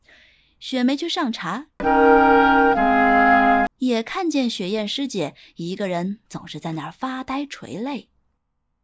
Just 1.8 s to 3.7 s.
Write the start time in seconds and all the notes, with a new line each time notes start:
1.80 D#3 C#4 A#4 G5
2.74 G#3 C4 G#4 F5